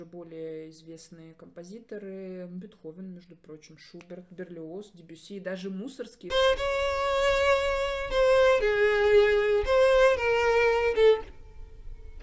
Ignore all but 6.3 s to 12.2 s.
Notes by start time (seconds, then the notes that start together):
6.30 C5
6.57 C#5
8.10 C5
8.60 G#4
9.65 C5
10.17 A#4
10.95 A4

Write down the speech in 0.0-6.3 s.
более известные композиторы Бетховен, между прочим, Шуберт, Берлиоз, Дебюсси, даже Мусорский